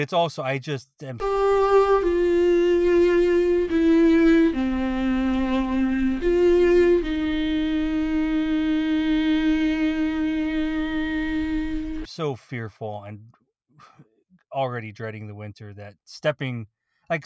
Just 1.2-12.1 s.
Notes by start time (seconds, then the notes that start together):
1.20 G4
2.02 F4
3.70 E4
4.53 C4
6.22 F4
7.02 D#4